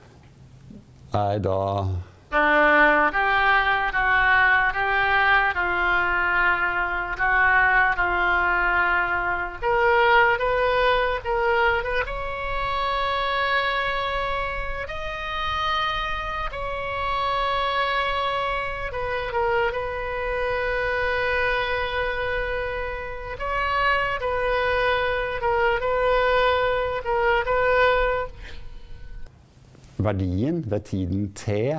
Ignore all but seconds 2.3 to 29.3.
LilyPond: \new Staff \with { instrumentName = "oboe" } { \time 4/4 \tempo 4 = 74 d'4 g'4 fis'4 g'4 | f'2 fis'4 f'4~ | f'4 ais'4 b'4 ais'8. b'16 | cis''2.~ cis''8 dis''8~ |
dis''4. cis''2~ cis''8~ | cis''8 b'8 ais'8 b'2~ b'8~ | b'2 cis''4 b'4~ | b'8 ais'8 b'4. ais'8 b'4 | }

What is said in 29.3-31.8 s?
verdien ved tiden T